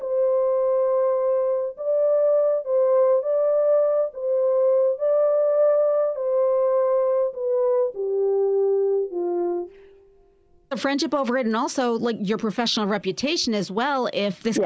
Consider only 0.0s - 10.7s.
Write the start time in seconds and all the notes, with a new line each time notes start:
0.00 C5
1.77 D5
2.64 C5
3.22 D5
4.13 C5
4.98 D5
6.15 C5
7.33 B4
7.94 G4
9.10 F4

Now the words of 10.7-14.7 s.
a friendship over it and also like your professional reputation as well if this Yeah.